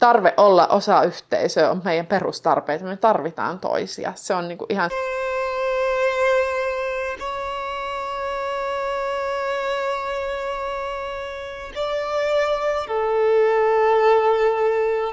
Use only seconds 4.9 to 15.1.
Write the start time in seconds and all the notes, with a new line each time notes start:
4.90 C5
7.19 C#5
11.75 D5
12.87 A4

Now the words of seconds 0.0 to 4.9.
tarve olla osa yhteisöä on meidän perustarpeita, me tarvitaan toisia. Se on niin kuin ihan